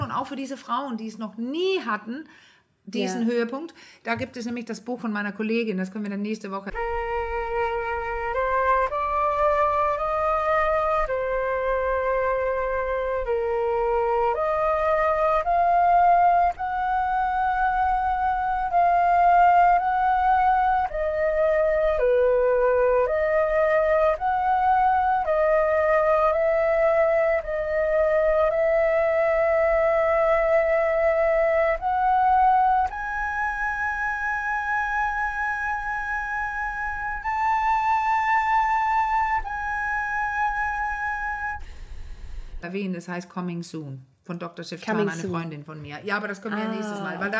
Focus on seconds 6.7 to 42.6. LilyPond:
\new Staff \with { instrumentName = "flute" } { \time 4/4 \tempo 4 = 55 ais'4. c''8 d''4 dis''4 | c''2 ais'4 dis''4 | f''4 fis''2 f''4 | fis''4 dis''4 b'4 dis''4 |
fis''4 dis''4 e''4 dis''4 | e''2. fis''4 | gis''1 | a''2 gis''2 | }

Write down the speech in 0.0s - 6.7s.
Und auch für diese Frauen, die es noch nie hatten, diesen ja. Höhepunkt. Da gibt es nämlich das Buch von meiner Kollegin, das können wir dann nächste Woche